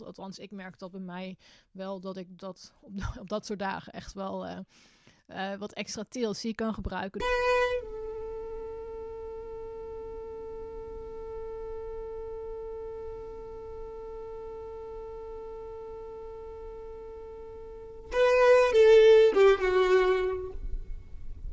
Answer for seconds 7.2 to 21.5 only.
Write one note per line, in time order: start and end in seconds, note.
7.20 7.81 B4
7.81 18.11 A4
18.12 18.72 B4
18.72 19.33 A4
19.33 19.60 G4
19.60 20.51 F#4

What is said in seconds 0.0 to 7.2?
Althans, ik merk dat bij mij wel dat ik dat op, op dat soort dagen echt wel uh, uh, wat extra TLC kan gebruiken.